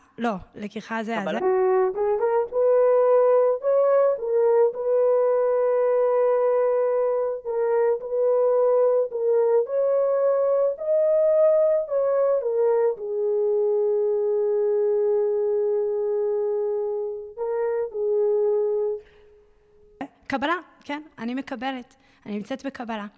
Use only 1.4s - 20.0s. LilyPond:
\new Staff \with { instrumentName = "horn" } { \time 4/4 \tempo 4 = 109 fis'4 gis'8 ais'8 b'2 | cis''4 ais'4 b'2~ | b'2. ais'4 | b'2 ais'4 cis''4~ |
cis''4 dis''2 cis''4 | ais'4 gis'2.~ | gis'1~ | gis'4 ais'4 gis'2 | }